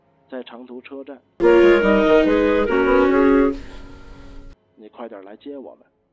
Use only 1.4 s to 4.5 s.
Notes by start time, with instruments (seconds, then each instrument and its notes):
1.40 bassoon A#3, viola F4, clarinet A#4 C#5
1.62 bassoon G#3
1.81 bassoon G3, viola D#4, clarinet D#5
2.06 bassoon D#3
2.24 bassoon G#3, clarinet G#4 B4
2.65 bassoon A#3, viola C#4, clarinet F#4 A#4
2.85 bassoon B3
3.08 bassoon C#4, clarinet G#4